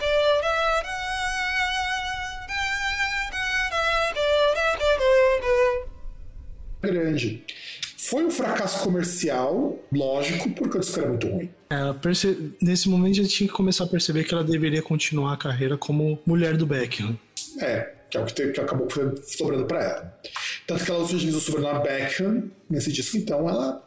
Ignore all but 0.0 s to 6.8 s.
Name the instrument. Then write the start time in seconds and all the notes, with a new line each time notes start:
violin
0.00 D5
0.42 E5
0.83 F#5
2.47 G5
3.32 F#5
3.70 E5
4.15 D5
4.55 E5
4.79 D5
4.98 C5
5.42 B4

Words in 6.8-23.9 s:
grande. Foi um fracasso comercial, lógico, porque o disco era muito ruim. Ela perce... Nesse momento já tinha que começar a perceber que ela deveria continuar a carreira como mulher do Beckham. É, que é o que, te... que acabou sobrando para ela. Tanto que ela utilizou o sobrenome Beckham nesse disco, então ela